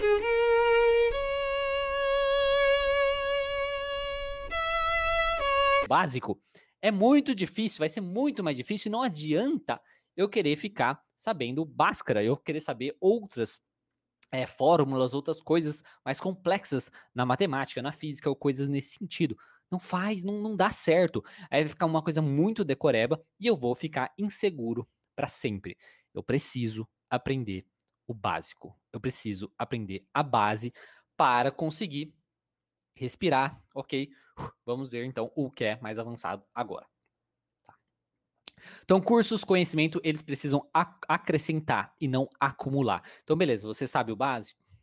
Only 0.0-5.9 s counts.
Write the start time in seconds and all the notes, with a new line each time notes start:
0.00 G#4
0.21 A#4
1.11 C#5
4.50 E5
5.39 C#5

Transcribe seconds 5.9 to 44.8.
básico, é muito difícil, vai ser muito mais difícil. Não adianta eu querer ficar sabendo Bhaskara, eu querer saber outras é, fórmulas, outras coisas mais complexas na matemática, na física, ou coisas nesse sentido. Não faz, não, não dá certo. Aí vai ficar uma coisa muito decoreba e eu vou ficar inseguro para sempre. Eu preciso aprender o básico. Eu preciso aprender a base para conseguir respirar, ok? Vamos ver então o que é mais avançado agora. Tá. Então, cursos, conhecimento, eles precisam ac acrescentar e não acumular. Então, beleza, você sabe o básico?